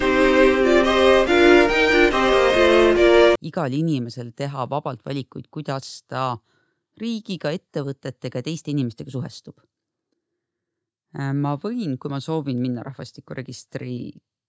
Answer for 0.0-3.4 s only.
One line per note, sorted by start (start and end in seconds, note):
0.00 1.27 C4
0.00 0.61 D#4
0.00 0.84 G4
0.00 0.63 C5
0.63 0.84 F4
0.63 0.83 D5
0.83 1.26 G4
0.83 1.27 C5
0.83 1.25 D#5
1.27 1.69 D4
1.27 1.69 F4
1.27 2.10 A#4
1.27 1.68 F5
1.68 1.90 D#4
1.68 1.91 D#4
1.68 2.10 G5
1.91 2.11 D4
1.91 2.11 F4
2.10 2.32 C4
2.10 2.53 G4
2.10 2.95 C5
2.10 2.95 D#5
2.32 2.53 A#3
2.54 2.95 A3
2.54 3.35 F4
2.95 3.35 A#3
2.95 3.35 A#4
2.95 3.35 D5